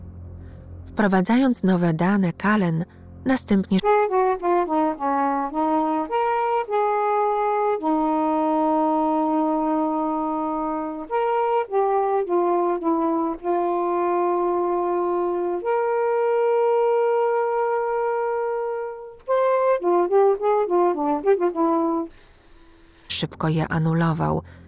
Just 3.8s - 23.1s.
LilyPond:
\new Staff \with { instrumentName = "saxophone" } { \time 4/4 \tempo 4 = 105 gis'8 fis'8 f'8 dis'8 cis'4 dis'4 | ais'4 gis'2 dis'4~ | dis'1~ | dis'8. ais'4 g'4 f'4 e'16~ |
e'8. f'2.~ f'16~ | f'8. ais'2.~ ais'16~ | ais'2. c''4 | f'8 g'8 gis'8 f'8 d'8 g'16 f'16 e'4 | }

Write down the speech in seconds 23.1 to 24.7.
szybko je anulował.